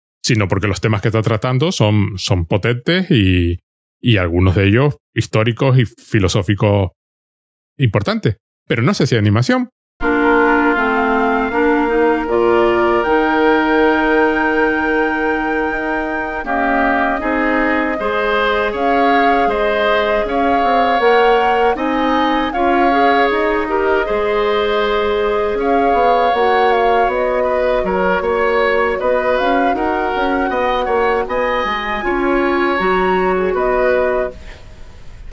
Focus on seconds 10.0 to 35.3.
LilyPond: <<
  \new Staff \with { instrumentName = "flute" } { \time 4/4 \tempo 4 = 79 ais'4 f''2 d''4 | g''1~ | g''8 dis''2. f''8~ | f''8 dis''4 f''4 fis''4 gis''8~ |
gis''8 f''4 dis''2~ dis''8~ | dis''8 f''4 fis''8 f''8 dis''4 cis''8~ | cis''4 dis''8 f''8 fis''2 | gis''2 ais''8. gis'16 dis''4 | }
  \new Staff \with { instrumentName = "oboe" } { \time 4/4 f'2 ais'2~ | ais'1~ | ais'8 g'4 gis'4 c''4 cis''8~ | cis''8 c''4 cis''2 dis''8~ |
dis''8 cis''4. ais'8 c''4.~ | c''8 cis''2~ cis''8 b'8 ais'8 | cis''4 b'4 ais'4 dis''8 cis''8 | dis''4 cis''2 b'4 | }
  \new Staff \with { instrumentName = "clarinet" } { \time 4/4 d'4 c'4 d'8 dis'8 f'4 | dis'1~ | dis'8 ais4 dis'4 gis'4.~ | gis'2~ gis'8 ais'4 dis'8~ |
dis'8 f'8 gis'4 g'8 gis'4.~ | gis'4. fis'2~ fis'8~ | fis'1~ | fis'4 f'4 fis'2 | }
  \new Staff \with { instrumentName = "bassoon" } { \time 4/4 ais4 a4 ais4 ais,4 | dis2.~ dis8 dis'8~ | dis'8 cis'4 c'4 gis4 cis'8~ | cis'8 gis4 cis'8 c'8 ais4 c'8~ |
c'8 cis'4 dis'4 gis4.~ | gis8 cis'8 b8 ais4 b4 fis8 | ais4 b8 cis'8 dis'8 cis'8 b8 ais8 | b8 gis8 cis'4 fis4 b4 | }
>>